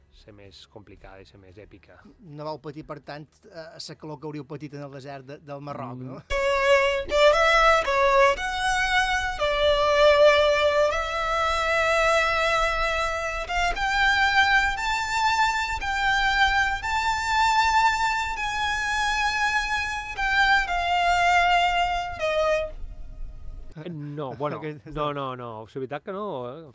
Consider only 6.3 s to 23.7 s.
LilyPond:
\new Staff \with { instrumentName = "violin" } { \time 4/4 \tempo 4 = 117 cis''4. d''8 e''4 cis''4 | fis''2 d''2~ | d''4 e''2.~ | e''2 f''8 g''4.~ |
g''8 a''2 g''4.~ | g''8 a''2. gis''8~ | gis''2. g''4 | f''2. dis''4 | }